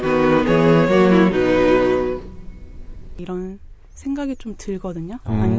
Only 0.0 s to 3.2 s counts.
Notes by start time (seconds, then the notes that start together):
0.00 D#3 B3 F#4 B4
0.45 E3 G#4 C#5
0.88 F#3 A#3 F#4
1.10 E4
1.30 B2 F#3 D#4 B4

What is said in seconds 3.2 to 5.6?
이런 생각이 좀 들거든요. 음. 아니